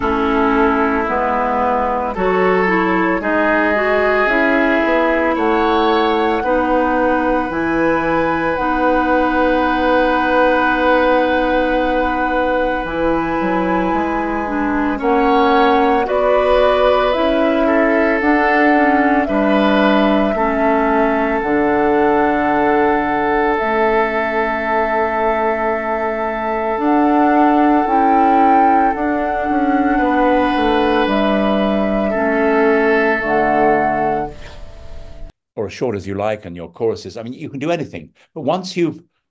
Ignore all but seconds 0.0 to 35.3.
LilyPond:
<<
  \new Staff \with { instrumentName = "flute" } { \time 4/4 \tempo 4 = 56 a'4 b'4 cis''4 dis''4 | e''4 fis''2 gis''4 | fis''1 | gis''2 fis''4 d''4 |
e''4 fis''4 e''2 | fis''2 e''2~ | e''4 fis''4 g''4 fis''4~ | fis''4 e''2 fis''4 | }
  \new Staff \with { instrumentName = "oboe" } { \time 4/4 e'2 a'4 gis'4~ | gis'4 cis''4 b'2~ | b'1~ | b'2 cis''4 b'4~ |
b'8 a'4. b'4 a'4~ | a'1~ | a'1 | b'2 a'2 | }
  \new Staff \with { instrumentName = "clarinet" } { \time 4/4 cis'4 b4 fis'8 e'8 dis'8 fis'8 | e'2 dis'4 e'4 | dis'1 | e'4. d'8 cis'4 fis'4 |
e'4 d'8 cis'8 d'4 cis'4 | d'2 cis'2~ | cis'4 d'4 e'4 d'4~ | d'2 cis'4 a4 | }
  \new Staff \with { instrumentName = "bassoon" } { \time 4/4 a4 gis4 fis4 gis4 | cis'8 b8 a4 b4 e4 | b1 | e8 fis8 gis4 ais4 b4 |
cis'4 d'4 g4 a4 | d2 a2~ | a4 d'4 cis'4 d'8 cis'8 | b8 a8 g4 a4 d4 | }
>>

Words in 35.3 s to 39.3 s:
or as short as you like, and your choruses. I mean, you can do anything. But once you've